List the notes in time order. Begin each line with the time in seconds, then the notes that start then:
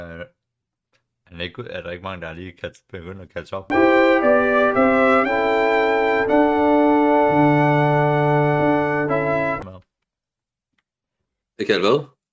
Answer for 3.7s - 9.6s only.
3.70 E4 G4 C5 G5
4.21 B3 D5
4.74 C4 C5 E5
5.23 C#4 E4 A4 G5
6.27 D4 F#5
7.29 D3
8.59 D4
9.06 C#4 E4 E5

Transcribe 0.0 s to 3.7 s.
at er, der ikke, er der ikke mange, der er lige kan begynde at catch up